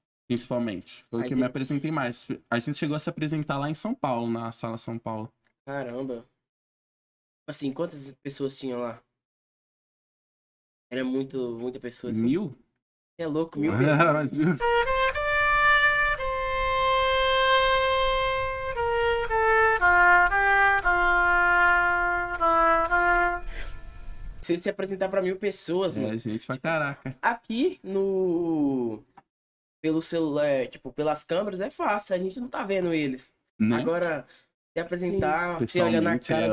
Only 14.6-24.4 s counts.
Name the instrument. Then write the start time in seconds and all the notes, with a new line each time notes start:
oboe
14.60 A#4
14.85 C5
15.13 D5
16.18 C5
18.75 A#4
19.29 A4
19.79 F4
20.30 G4
20.83 F4
22.39 E4
22.88 F4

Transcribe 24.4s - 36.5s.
Se se apresentar pra mil pessoas, mano. é, gente pra caraca. Aqui no. Pelo celular, tipo, pelas câmeras é fácil, a gente não tá vendo eles. Né? Agora, se apresentar, você olha na Pessoalmente é cara.